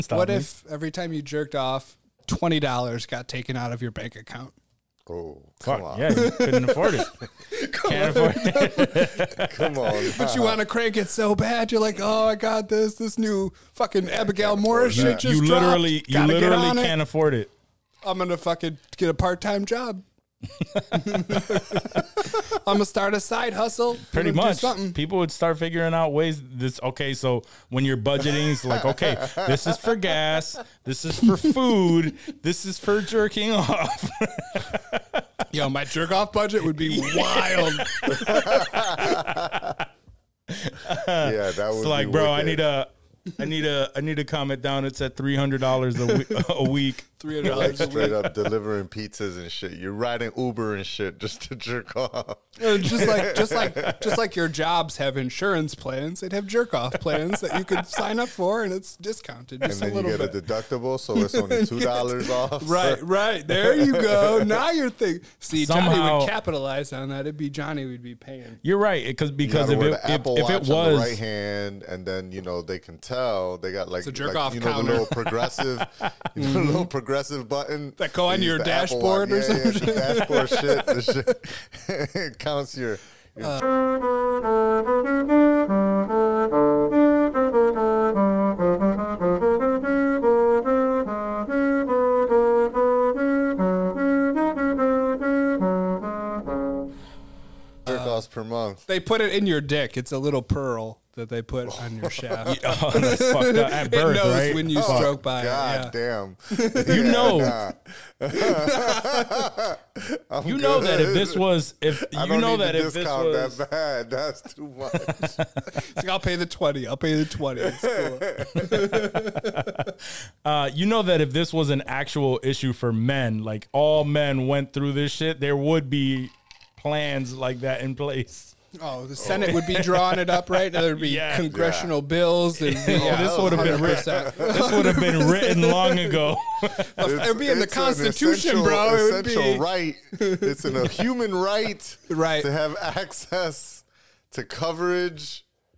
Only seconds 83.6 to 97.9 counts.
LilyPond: \new Staff \with { instrumentName = "bassoon" } { \time 4/4 \tempo 4 = 145 c'4 b4 a4 b8 cis'8 | d'4 g4 a4 d4 | d'4 c'8 ais8 a4 g4 | f8 g8 gis8 f8 ais8 c'8 cis'4 |
ais4 c'4 gis4 cis'4 | b4 ais4 b4 cis'4 | fis4 cis'4 dis'8 cis'8 c'4 | cis'4 fis4 gis4 cis4 | }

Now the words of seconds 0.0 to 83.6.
stop. What me. if every time you jerked off, twenty dollars got taken out of your bank account? Oh, Fuck come on, yeah, you couldn't afford it. Can't afford it. come on. But you want to crank it so bad, you're like, oh, I got this. This new fucking Abigail Morris shit just You dropped. literally, you Gotta literally can't afford it. I'm gonna fucking get a part time job. I'm gonna start a side hustle. Pretty much, something. people would start figuring out ways. This okay, so when you're budgeting, it's like okay, this is for gas, this is for food, this is for jerking off. Yo, my jerk off budget would be wild. Yeah, that would It's like, be bro, I need a, I need a, I need a comment down. It's at three hundred dollars a week. A week. Three hundred like straight up delivering pizzas and shit. You're riding Uber and shit just to jerk off. Uh, just like just like just like your jobs have insurance plans, they'd have jerk off plans that you could sign up for, and it's discounted And just a then you get bit. a deductible, so it's only two dollars off. Right, right. There you go. Now you're thinking. See, Johnny Somehow- would capitalize on that. It'd be Johnny would be paying. You're right, because because gotta if it the if, Apple if Watch it on the was right hand, and then you know they can tell they got like, a jerk like, off you know counter. the little progressive, you know, the little progressive button That go on your dashboard or yeah, yeah, something? the dashboard shit. The shit it counts your your